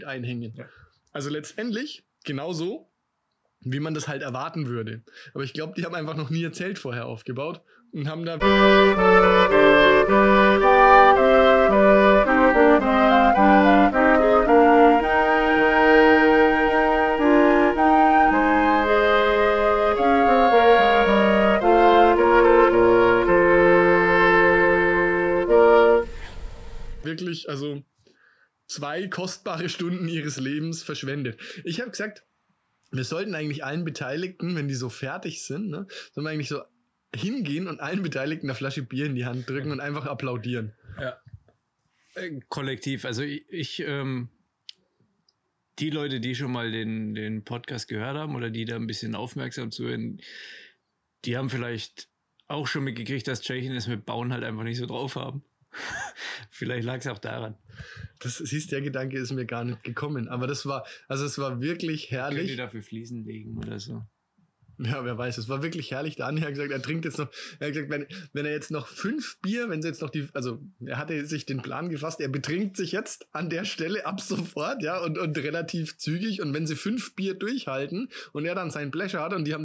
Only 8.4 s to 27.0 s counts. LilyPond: <<
  \new Staff \with { instrumentName = "flute" } { \time 4/4 \tempo 4 = 109 d''1 | g''4 e''4 d''4 c''8 d''8 | dis''8 f''8 g''8 f''8 dis''4 f''4 | g''1 |
gis''4 g''4 gis''4 dis''4~ | dis''4 f''2 dis''4 | f''4 cis''8 c''8 cis''4 c''4~ | c''2. d''4 | }
  \new Staff \with { instrumentName = "oboe" } { \time 4/4 b'4 a'8 b'8 c''4 b'4 | d''4 c''4 b'4 g'4 | c''4 b'4 g'8 dis'8 ais'4~ | ais'1~ |
ais'2 c''2~ | c''4 cis''2. | c''4 ais'8 a'8 ais'4 a'4~ | a'2. ais'4 | }
  \new Staff \with { instrumentName = "clarinet" } { \time 4/4 g'4 a'4 g'8 fis'8 g'4~ | g'2. dis'8 d'8 | c'4 d'4 dis'8 gis'8 d'4 | dis'1 |
f'4 dis'2 gis'4~ | gis'2 ais'2 | f'1~ | f'1 | }
  \new Staff \with { instrumentName = "bassoon" } { \time 4/4 g4 fis4 d4 g4 | b4 c'4 g4 c'8 ais8 | gis4 g4 c'4 ais4 | dis'4 dis2 dis'4 |
d'4 dis'4 gis2~ | gis4 cis'8 c'8 ais8 gis8 g4 | a4 ais4 ais,4 f4~ | f2. ais4 | }
>>